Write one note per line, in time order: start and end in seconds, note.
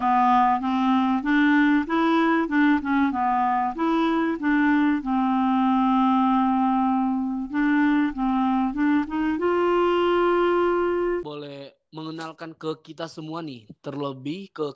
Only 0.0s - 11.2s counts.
0.00 0.60 B3
0.60 1.22 C4
1.22 1.85 D4
1.86 2.48 E4
2.48 2.80 D4
2.81 3.11 C#4
3.11 3.74 B3
3.75 4.37 E4
4.39 5.02 D4
5.02 7.50 C4
7.50 8.12 D4
8.13 8.73 C4
8.73 9.05 D4
9.07 9.38 D#4
9.38 11.23 F4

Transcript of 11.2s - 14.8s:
boleh mengenalkan ke kita semua nih, terlebih ke